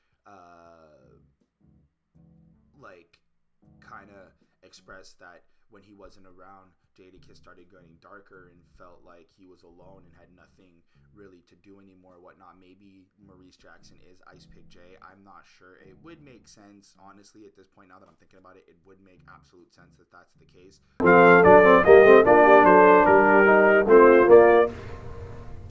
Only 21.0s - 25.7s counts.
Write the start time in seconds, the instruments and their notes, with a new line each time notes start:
21.00 tuba F3, trombone C4, horn A4, trumpet F5
21.43 tuba F#3, trombone D4, trumpet D5
21.63 trombone C4
21.84 tuba G3, trombone A#3, horn G4, trumpet D#5
22.03 tuba A3, trombone C4
22.24 tuba A#3, trombone D4, horn F4, trumpet D5
22.43 horn G4
22.64 tuba F#3, horn A4, trumpet C5
23.05 tuba G3, horn G4, trumpet A#4
23.45 trombone D#4
23.86 tuba A3, trombone C4, horn F4, trumpet C5
24.26 trombone A#3, tuba A#3, trumpet D5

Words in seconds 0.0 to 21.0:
uh, like kind of expressed that when he wasn't around, Jadakiss started getting darker and felt like he was alone and had nothing really to do anymore, or whatnot. Maybe Maurice Jackson is Ice Pick J. I'm not sure. It would make sense, honestly, at this point. Now that I'm thinking about it, it would make absolute sense that that's the case.